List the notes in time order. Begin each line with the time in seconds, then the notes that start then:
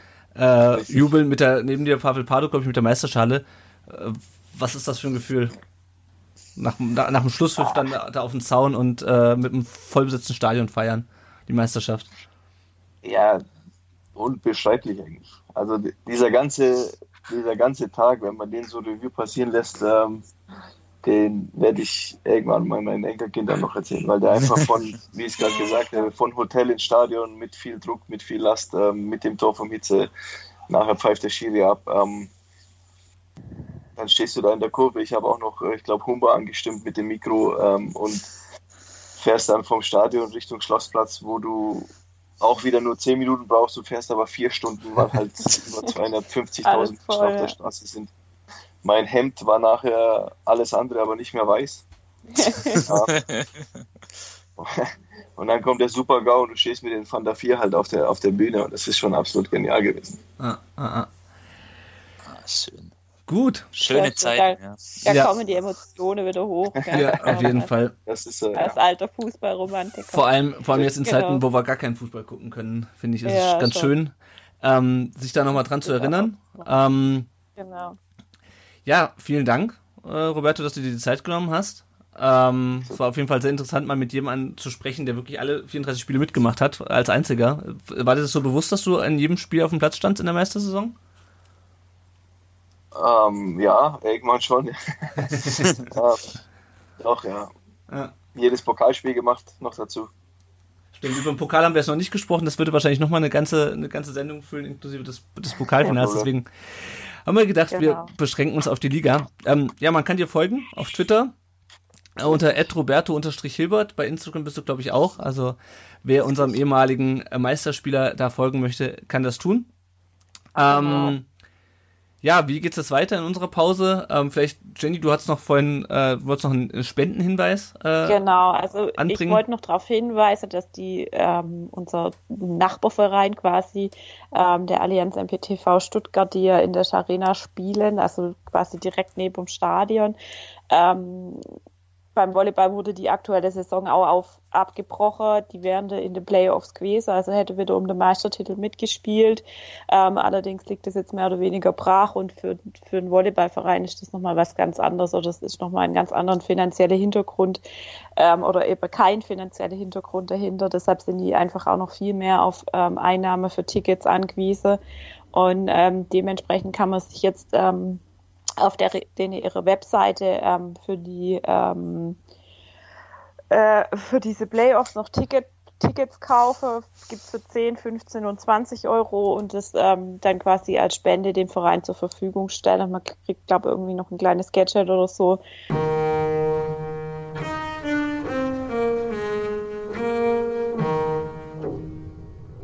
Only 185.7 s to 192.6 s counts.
185.70 D#3
187.41 D#4
187.83 D4
188.27 C4
188.69 A#3
189.11 G#3
189.96 A#3
190.79 D#3